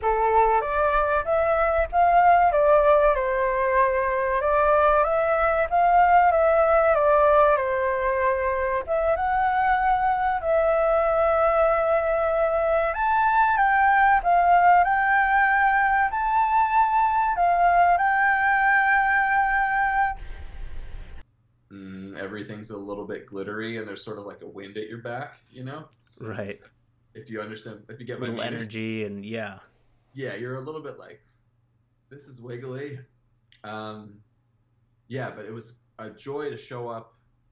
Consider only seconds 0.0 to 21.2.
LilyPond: \new Staff \with { instrumentName = "flute" } { \time 4/4 \tempo 4 = 95 a'4 d''4 e''4 f''4 | d''4 c''2 d''4 | e''4 f''4 e''4 d''4 | c''2 e''8 fis''4.~ |
fis''8 e''2.~ e''8~ | e''8 a''4 g''4 f''4 g''8~ | g''4. a''2 f''8~ | f''8 g''2.~ g''8 | }